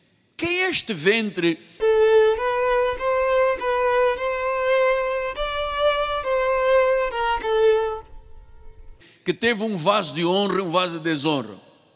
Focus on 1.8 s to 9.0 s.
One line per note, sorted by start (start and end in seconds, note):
1.80 2.37 A4
2.37 2.96 B4
2.98 3.57 C5
3.60 4.17 B4
4.17 5.35 C5
5.36 6.23 D5
6.23 7.10 C5
7.10 7.40 A#4
7.42 8.01 A4